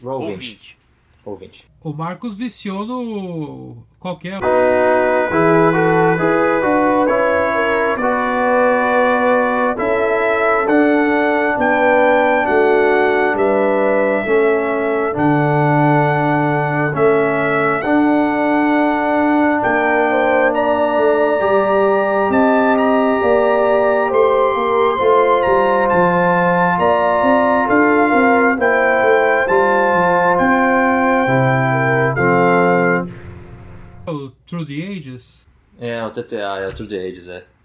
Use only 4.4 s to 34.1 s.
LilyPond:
<<
  \new Staff \with { instrumentName = "trumpet" } { \time 4/4 \tempo 4 = 67 b'2. cis''4 | d''2 e''4 fis''4 | g''4 fis''4 e''2 | fis''2 e''4 fis''4~ |
fis''4 g''4 ais''2 | a''8 ais''4. c'''4. ais''8 | a''4 ais''4 f''4 g''4 | a''4 g''2 f''4 | }
  \new Staff \with { instrumentName = "horn" } { \time 4/4 fis'4 gis'8 a'8 b'4. ais'8 | b'2 a'2 | b'4 fis'4 b'4 a'4~ | a'1~ |
a'4 ais'8 c''8 d''2 | dis''4 d''4 c''8 ais'8 c''4~ | c''4 d''4 a'8 ais'8 c''4~ | c''2~ c''8 ais'8 a'4 | }
  \new Staff \with { instrumentName = "trombone" } { \time 4/4 dis'4 e'8 fis'8 gis'8 fis'8 e'4 | fis'2 e'4 d'4~ | d'2. cis'4 | d'2 cis'4 d'4~ |
d'2. g'4~ | g'2. f'4~ | f'2. e'4 | f'2 e'4 c'4 | }
  \new Staff \with { instrumentName = "tuba" } { \time 4/4 b4 e4 e'8 d'8 cis'4 | b2 cis'4 d'4 | b4 a4 g4 a4 | d2 a4 d'4~ |
d'4 ais4. a8 g4 | c'4 ais4 a8 ais8 a8 g8 | f4 ais8 c'8 d'8 c'8 ais8 a8 | g8 f8 c'4 c4 f4 | }
>>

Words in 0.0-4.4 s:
Roll20 ouvinte. O Marcos viciou no. Qual que é?